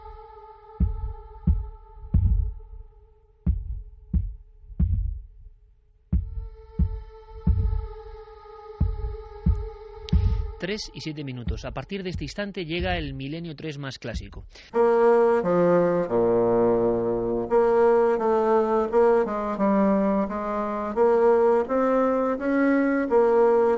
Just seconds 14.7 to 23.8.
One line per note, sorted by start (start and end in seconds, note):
14.73 15.42 A#3
15.42 16.08 F3
16.08 17.47 A#2
17.49 18.18 A#3
18.18 18.88 A3
18.91 19.25 A#3
19.25 19.57 G#3
19.57 20.27 G3
20.28 20.94 G#3
20.94 21.64 A#3
21.68 22.37 C4
22.38 23.08 C#4
23.09 23.77 A#3